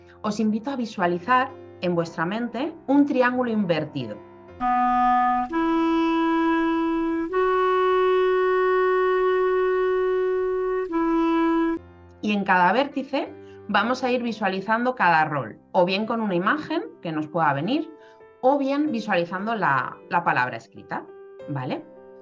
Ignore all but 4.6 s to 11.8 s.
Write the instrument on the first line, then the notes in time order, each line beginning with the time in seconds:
clarinet
4.60 B3
5.50 E4
7.29 F#4
10.88 E4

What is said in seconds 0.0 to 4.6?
os invito a visualizar en vuestra mente un triángulo invertido.